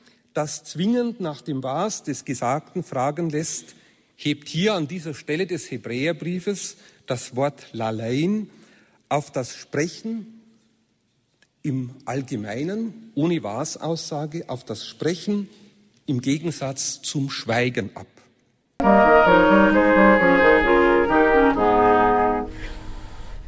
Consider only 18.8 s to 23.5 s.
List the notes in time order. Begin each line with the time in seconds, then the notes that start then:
18.80 G3 A#3 A#4 D#5
19.03 D#3
19.25 F3 D#4 C#5
19.49 G3
19.70 G#3 G#4 C5
19.95 G3
20.18 F3 C#4 C#5
20.37 D#3 D#4 C5
20.61 C#3 F4 A#4
21.06 D#3 D#4 G4
21.33 C#4
21.54 G#2 B3 D#4 G#4